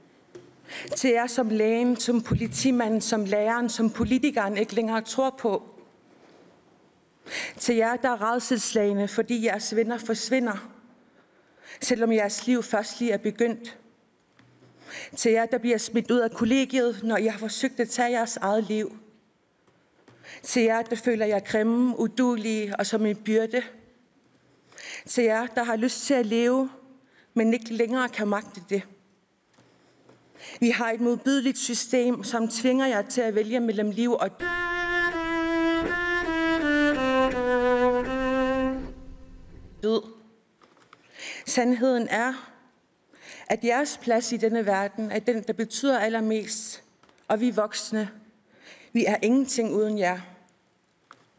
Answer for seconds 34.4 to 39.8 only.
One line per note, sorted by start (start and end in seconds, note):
34.40 35.12 F4
35.12 35.85 E4
35.88 36.25 F4
36.25 36.61 E4
36.61 36.94 D4
36.94 37.31 C4
37.32 38.05 B3
38.05 38.78 C4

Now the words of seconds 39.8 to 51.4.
død. Sandheden er, at jeres plads i denne verden er den, der betyder allermest, og vi voksne, vi er ingenting uden jer.